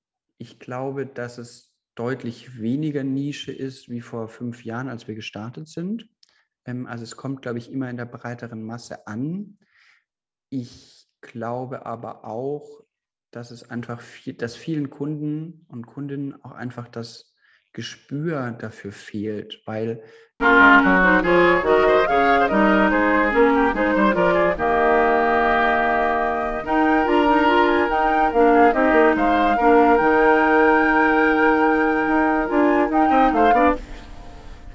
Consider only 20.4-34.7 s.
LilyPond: <<
  \new Staff \with { instrumentName = "flute" } { \time 4/4 \tempo 4 = 144 ais'4. c''8 cis''4 dis''4 | f''4 dis''4 c''4 ais'4 | c''4 d''4 dis''2~ | dis''2. g''4 |
ais''4. gis''8 g''4 f''4 | dis''4 f''2 g''4~ | g''1~ | g''4 gis''4 g''4 f''4 | }
  \new Staff \with { instrumentName = "oboe" } { \time 4/4 f'4 fis'4 gis'4 ais'8 c''8 | cis''8. c''16 ais'4 gis'4. g'8 | gis'8 c''8 ais'8 gis'8 g'2~ | g'2. ais'4~ |
ais'2.~ ais'8 gis'8 | g'4 c''4 ais'2~ | ais'1~ | ais'2~ ais'8 dis''8 c''8 d''8 | }
  \new Staff \with { instrumentName = "clarinet" } { \time 4/4 cis'4. dis'8 f'4 fis'4 | gis'4 dis'2 cis'4 | dis'4 f'4 ais2~ | ais2. dis'4 |
f'8 dis'8 f'4 dis'4 d'4 | dis'2 d'4 dis'4~ | dis'1~ | dis'4 f'4 dis'4. d'8 | }
  \new Staff \with { instrumentName = "bassoon" } { \time 4/4 ais8 gis8 fis4 f4 dis4 | cis4 g4 gis4 ais4 | gis8 g8 f4 dis2~ | dis2. dis'4 |
d'2 dis'4 ais4 | c'8 ais8 gis4 ais4 dis4~ | dis1 | dis'4 d'4 dis'8 c'8 a8 b8 | }
>>